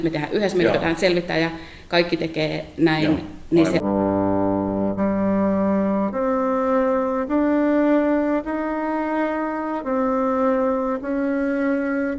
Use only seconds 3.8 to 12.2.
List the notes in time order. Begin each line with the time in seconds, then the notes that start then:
3.80 G2
4.96 G3
6.11 C4
7.28 D4
8.45 D#4
9.84 C4
11.01 C#4